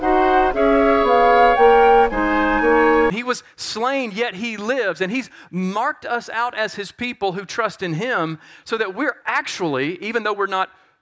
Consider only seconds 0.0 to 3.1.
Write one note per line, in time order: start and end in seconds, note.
0.00 0.53 D#4
0.00 0.52 F#4
0.00 0.53 C5
0.00 0.52 F#5
0.52 1.02 C#4
0.52 1.56 G#4
0.52 2.11 C#5
0.52 1.06 E5
1.02 1.54 B3
1.02 1.55 F5
1.55 2.10 A#3
1.55 2.08 A#4
1.55 2.07 G5
2.09 2.60 G#3
2.09 3.10 D#4
2.09 2.62 C5
2.09 3.10 G#5
2.60 3.10 A#3
2.60 3.10 C#5